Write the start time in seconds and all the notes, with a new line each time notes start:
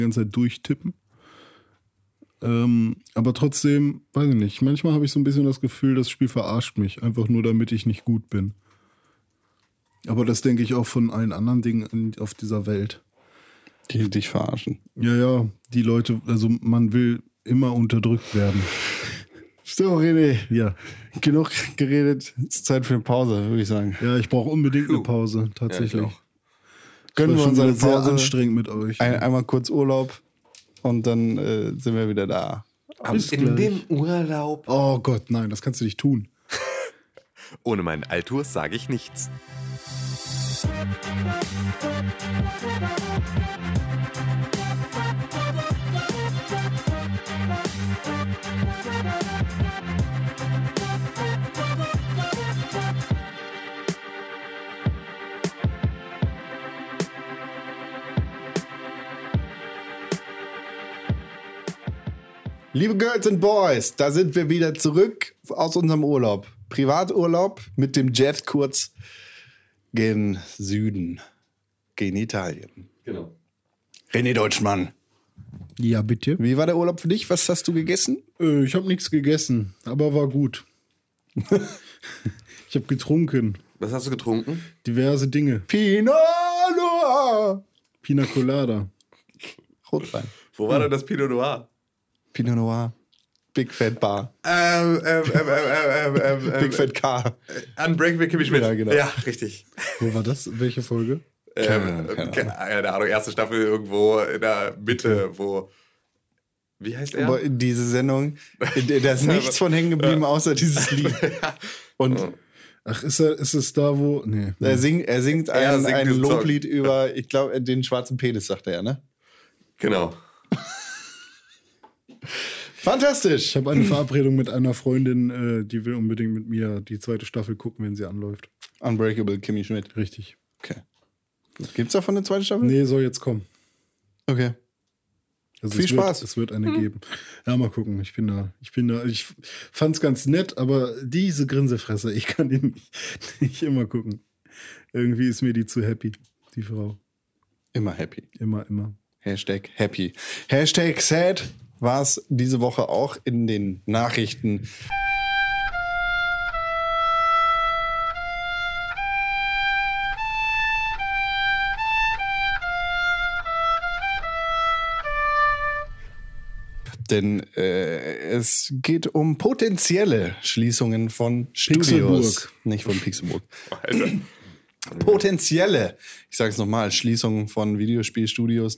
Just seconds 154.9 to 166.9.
154.90 G5
155.71 F5
156.52 E5
158.14 F5
158.95 G5
160.17 A5
160.98 G5
161.77 A5
162.18 G5
162.61 F5
163.45 E5
163.80 F5
164.00 G5
164.22 E5
165.04 D5